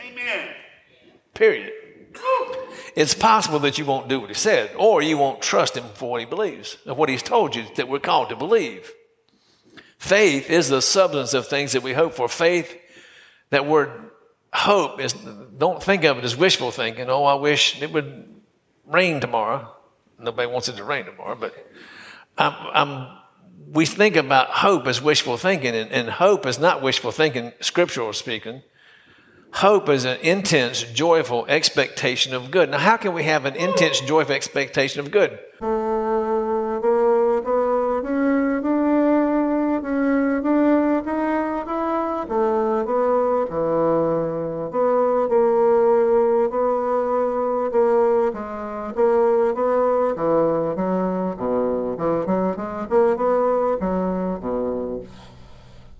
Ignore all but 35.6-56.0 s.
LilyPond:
\new Staff \with { instrumentName = "bassoon" } { \time 4/4 \tempo 4 = 99 a2 ais4 b4 | cis'4 d'2 cis'4 | d'4 dis'4 e'4 a4 | b4 e2 b4 |
ais2 b2 | ais4 gis4 ais4 b4 | e4 fis4 b,4 e8 fis8 | gis8 ais8 b4 fis4 b,4 | }